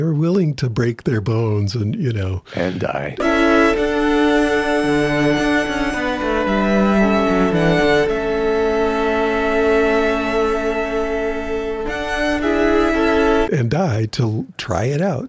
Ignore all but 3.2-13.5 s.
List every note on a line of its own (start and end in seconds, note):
3.20 3.74 C#4
3.20 3.75 E4
3.20 5.92 A4
3.20 3.76 E5
3.75 6.99 D4
3.75 4.83 D4
3.75 6.46 F#5
4.83 5.37 D3
5.38 5.65 D4
5.68 5.93 C#4
5.92 6.20 B3
5.92 6.97 B4
6.22 6.45 A3
6.45 7.26 G3
6.45 7.54 E5
6.97 7.53 C#4
6.97 12.38 A4
7.28 7.51 F#3
7.51 7.78 E3
7.51 8.07 D4
7.51 8.08 F#5
7.81 8.07 D3
8.07 11.86 A3
8.07 11.85 C#4
8.07 11.87 E5
11.85 12.39 D4
11.85 12.93 D4
11.85 12.41 F#5
12.41 13.48 E4
12.41 12.94 G#4
12.41 13.48 E5
12.93 13.47 C#4
12.93 13.48 A4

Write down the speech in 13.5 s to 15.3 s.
and die to try it out.